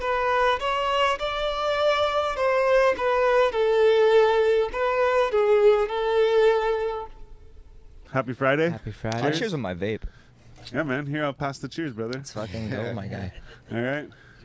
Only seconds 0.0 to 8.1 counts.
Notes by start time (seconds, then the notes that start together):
0.00 B4
0.59 C#5
1.19 D5
2.36 C5
2.97 B4
3.51 A4
4.72 B4
5.31 G#4
5.88 A4